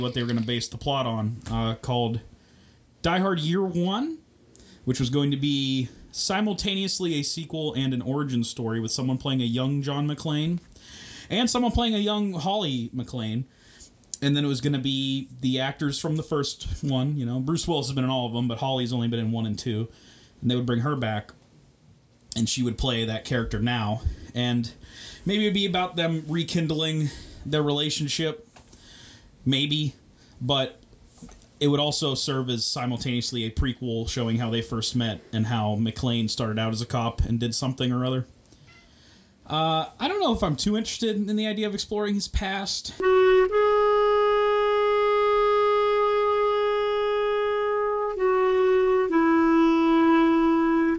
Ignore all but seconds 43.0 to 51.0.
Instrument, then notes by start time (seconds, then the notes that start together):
clarinet
43.00 F#4
43.49 G#4
48.16 F#4
49.09 E4